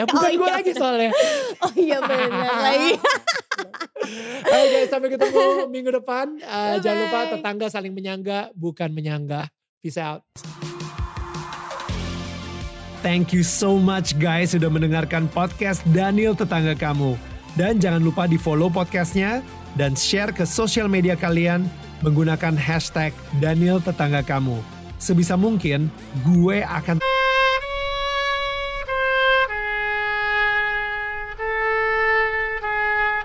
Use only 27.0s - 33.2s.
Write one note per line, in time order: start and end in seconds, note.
27.00 27.60 C5
27.60 28.85 C#5
28.87 29.48 C5
29.48 31.35 G#4
31.38 32.61 A4
32.61 33.24 G#4